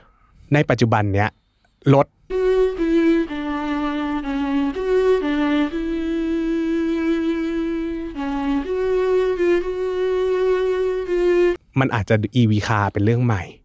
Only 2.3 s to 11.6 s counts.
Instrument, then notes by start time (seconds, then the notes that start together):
viola
2.30 F#4
2.78 E4
3.29 D4
4.23 C#4
4.75 F#4
5.21 D4
5.71 E4
8.14 C#4
8.65 F#4
9.37 F4
9.61 F#4
11.06 F4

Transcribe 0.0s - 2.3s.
ในปัจจุบันเนี้ยรถ